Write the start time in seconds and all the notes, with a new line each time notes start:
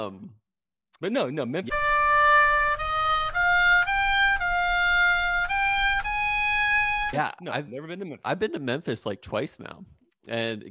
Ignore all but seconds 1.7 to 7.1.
1.70 D5
2.77 D#5
3.33 F5
3.86 G5
4.39 F5
5.48 G5
6.04 G#5